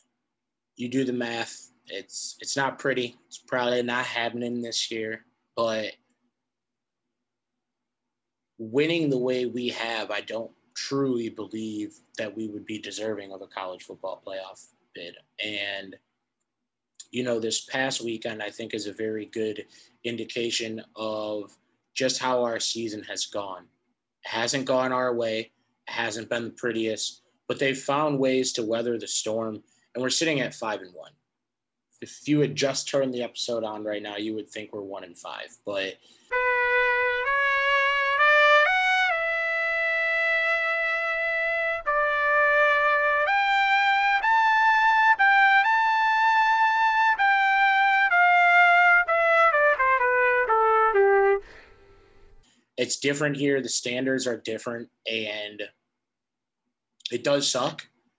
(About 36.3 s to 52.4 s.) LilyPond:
\new Staff \with { instrumentName = "trumpet" } { \time 4/4 \tempo 4 = 127 b'2 cis''2 | d''4 fis''4 e''2~ | e''2.~ e''8. d''16~ | d''2~ d''8. g''4~ g''16~ |
g''8. a''2 g''4 a''16~ | a''2. g''4~ | g''4 f''2 e''4 | d''8 c''8 b'4 a'4 g'4 | }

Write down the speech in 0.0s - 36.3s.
you do the math. It's it's not pretty. It's probably not happening this year, but winning the way we have, I don't truly believe that we would be deserving of a college football playoff bid. And you know, this past weekend, I think, is a very good indication of just how our season has gone. It hasn't gone our way, it hasn't been the prettiest, but they've found ways to weather the storm, and we're sitting at five and one. If you had just turned the episode on right now, you would think we're one and five, but